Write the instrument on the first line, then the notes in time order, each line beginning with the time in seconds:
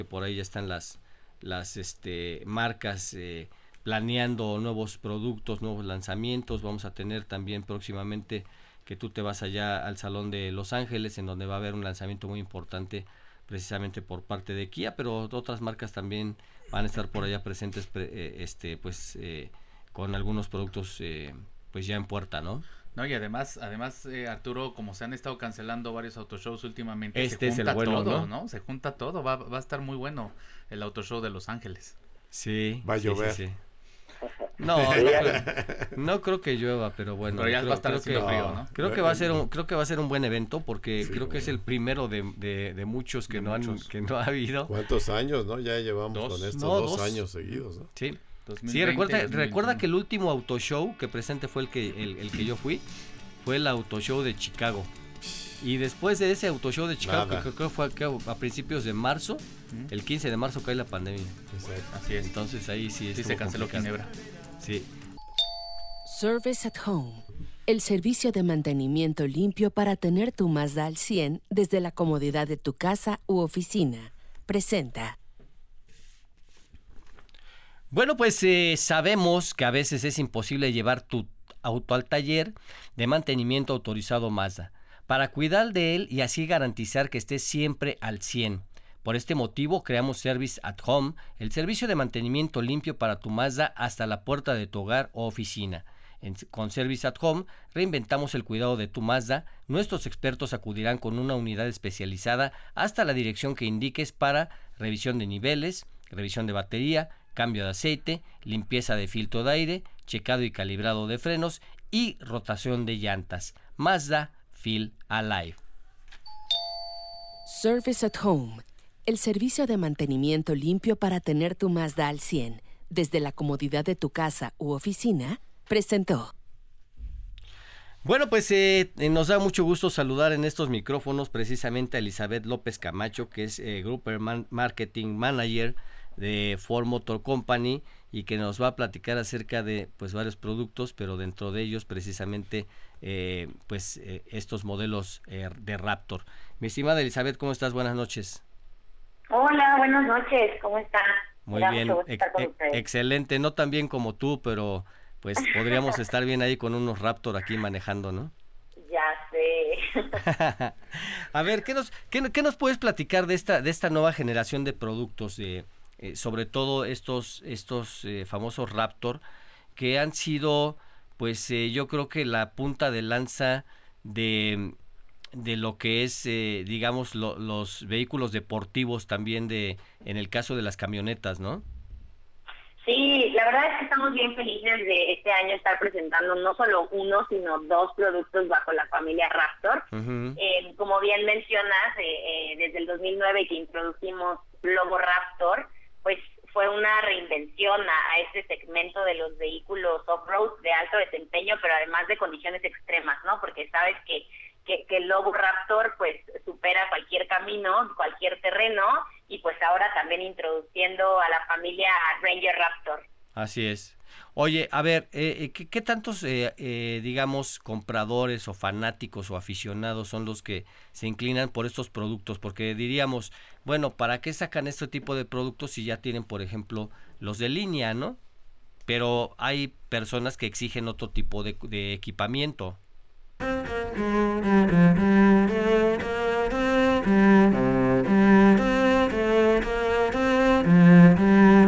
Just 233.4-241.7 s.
cello
233.40 C4
233.66 A#3
233.96 G#3
234.43 G3
234.70 F3
234.97 G3
235.48 A3
236.01 A#3
236.51 C4
237.05 G3
237.52 C3
238.07 G3
238.58 C4
239.10 A3
239.62 A#3
240.12 C4
240.65 F3
241.17 G3